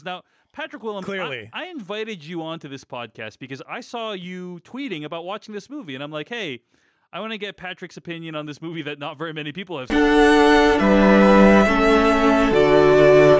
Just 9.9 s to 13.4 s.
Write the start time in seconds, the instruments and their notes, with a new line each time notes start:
9.90 viola D4, cello D4, violin A4 F#5
10.78 cello G3, violin B4 E5
11.66 cello A3, viola C#4, violin A4
12.51 cello D3, viola F#4, violin D5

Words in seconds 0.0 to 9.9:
Now, Patrick Willem, Clearly. I, I invited you onto this podcast because I saw you tweeting about watching this movie, and I'm like, hey, I want to get Patrick's opinion on this movie that not very many people have